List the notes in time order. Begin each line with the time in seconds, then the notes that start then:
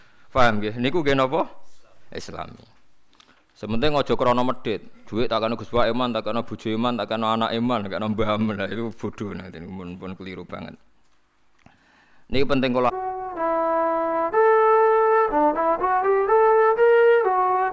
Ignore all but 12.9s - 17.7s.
12.90 F#4
13.36 E4
14.32 A4
15.30 D4
15.54 E4
15.79 F#4
16.03 G4
16.27 A4
16.76 A#4
17.24 F#4